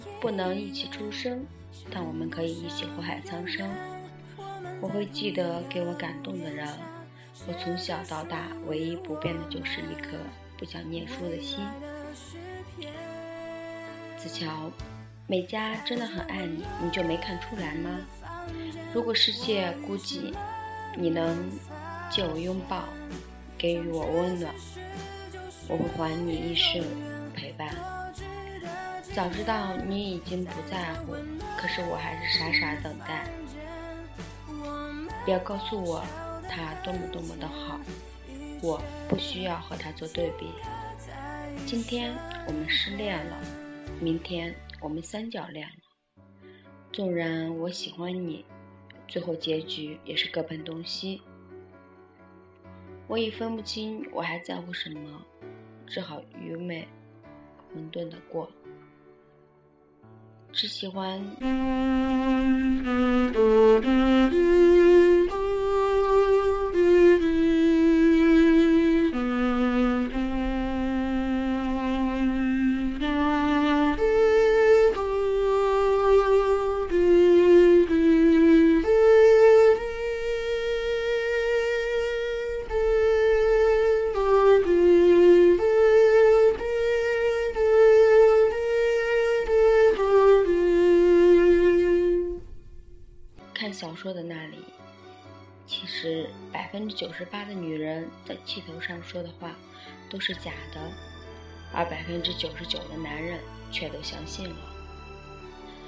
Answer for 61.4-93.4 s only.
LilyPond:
\new Staff \with { instrumentName = "viola" } { \time 4/4 \tempo 4 = 62 c'4. b8 a8 c'8 f'4 | g'4. f'8 e'2 | b4 c'2. | d'4 a'4 g'2 |
f'4 e'4 a'4 ais'4~ | ais'2 a'4. g'8 | f'4 a'4 ais'4 a'4 | ais'4 a'8 g'8 f'2 | }